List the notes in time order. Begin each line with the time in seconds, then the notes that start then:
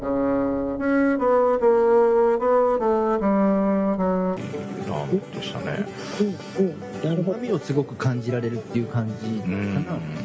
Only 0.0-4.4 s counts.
0.00 C#3
0.78 C#4
1.18 B3
1.60 A#3
2.39 B3
2.79 A3
3.20 G3
3.97 F#3